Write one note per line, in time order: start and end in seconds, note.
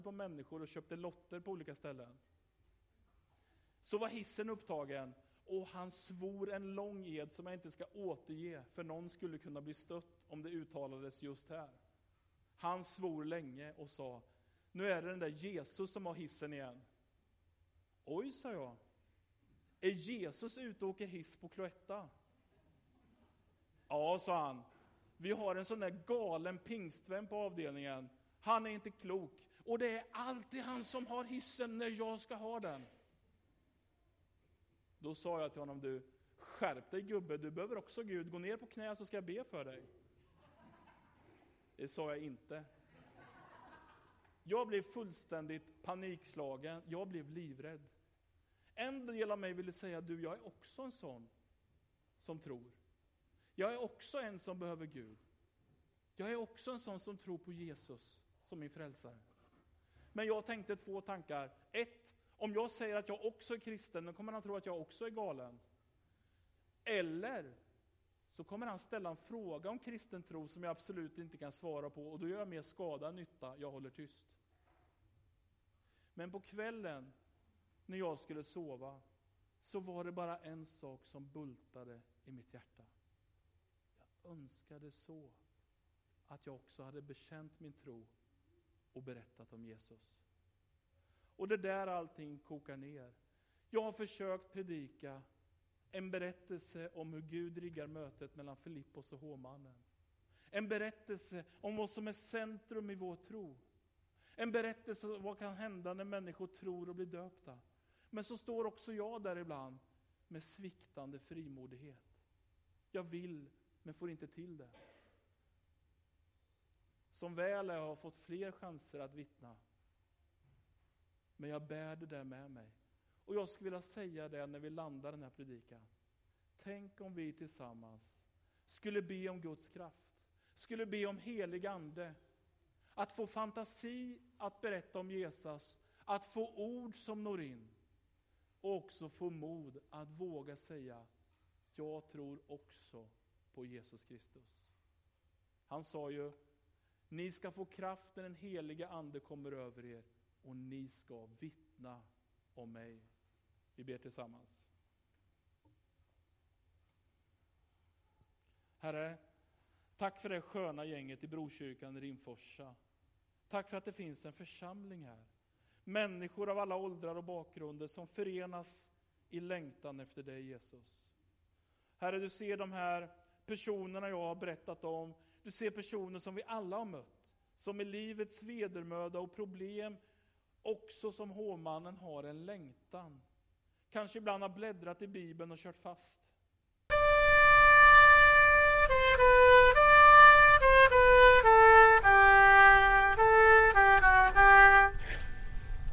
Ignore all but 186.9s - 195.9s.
186.90 188.88 D5
188.88 189.17 C5
189.18 189.74 B4
189.74 190.60 D5
190.60 190.89 C5
190.90 191.43 B4
191.43 192.00 A4
192.03 193.16 G4
193.16 193.74 A4
193.74 194.01 G4
194.01 194.29 F#4
194.34 194.92 G4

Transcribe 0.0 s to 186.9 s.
på människor och köpte lotter på olika ställen. Så var hissen upptagen och han svor en lång ed som jag inte ska återge, för någon skulle kunna bli stött om det uttalades just här. Han svor länge och sa, nu är det den där Jesus som har hissen igen. Oj, sa jag. Är Jesus ute och åker hiss på Cloetta? Ja, sa han. Vi har en sån där galen pingstvän på avdelningen. Han är inte klok. Och det är alltid han som har hissen när jag ska ha den. Då sa jag till honom, du, skärp dig gubbe, du behöver också Gud. Gå ner på knä så ska jag be för dig. Det sa jag inte. Jag blev fullständigt panikslagen, jag blev livrädd. En del av mig ville säga, du, jag är också en sån som tror. Jag är också en som behöver Gud. Jag är också en sån som tror på Jesus som min frälsare. Men jag tänkte två tankar. Ett, om jag säger att jag också är kristen, då kommer han tro att jag också är galen. Eller så kommer han ställa en fråga om kristen tro som jag absolut inte kan svara på, och då gör jag mer skada än nytta, jag håller tyst. Men på kvällen, när jag skulle sova, så var det bara en sak som bultade i mitt hjärta önskade så att jag också hade bekänt min tro och berättat om Jesus. Och det är där allting kokar ner. Jag har försökt predika en berättelse om hur Gud riggar mötet mellan Filippos och hovmannen. En berättelse om vad som är centrum i vår tro. En berättelse om vad kan hända när människor tror och blir döpta. Men så står också jag där ibland med sviktande frimodighet. Jag vill men får inte till det. Som väl är har jag fått fler chanser att vittna. Men jag bär det där med mig. Och jag skulle vilja säga det när vi landar den här predikan. Tänk om vi tillsammans skulle be om Guds kraft, skulle be om helig ande, att få fantasi att berätta om Jesus, att få ord som når in och också få mod att våga säga, jag tror också på Jesus Kristus. Han sa ju, ni ska få kraft när den heliga Ande kommer över er och ni ska vittna om mig. Vi ber tillsammans. Herre, Tack för det sköna gänget i Brokyrkan i Rimforsa. Tack för att det finns en församling här. Människor av alla åldrar och bakgrunder som förenas i längtan efter dig Jesus. Herre, du ser de här personerna jag har berättat om. Du ser personer som vi alla har mött. Som i livets vedermöda och problem också som hovmannen har en längtan. Kanske ibland har bläddrat i Bibeln och kört fast.